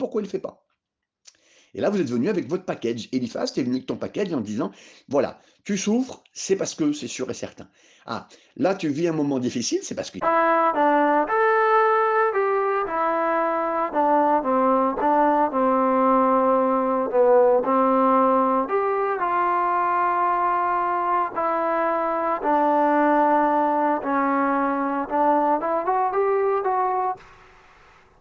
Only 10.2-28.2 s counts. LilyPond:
\new Staff \with { instrumentName = "trombone" } { \time 4/4 \tempo 4 = 113 e'4 d'4 a'2 | g'4 e'2 d'4 | c'4 d'4 c'2~ | c'4 b4 c'2 |
g'4 f'2.~ | f'4 e'2 d'4~ | d'2 cis'2 | d'4 e'8 fis'8 g'4 fis'4 | }